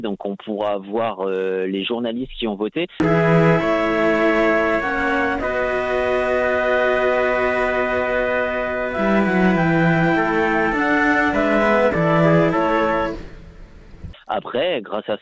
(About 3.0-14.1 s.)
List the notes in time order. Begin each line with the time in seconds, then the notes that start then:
3.00 E3 E4 G#4 E5
3.60 A3 C#5
4.79 A#3 C#4 F#5
5.38 B3 F#4 B4 D#5
8.92 G3 E4 E5
9.25 F#3 F#5
9.55 E3 G5
10.14 A3 A4
10.72 D4 F#5
11.32 G#3 B4 E5
11.61 B3
11.91 E3 E4 A4 D5
12.24 G#4
12.52 A3 A4 C#5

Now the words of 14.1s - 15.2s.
Après, grâce à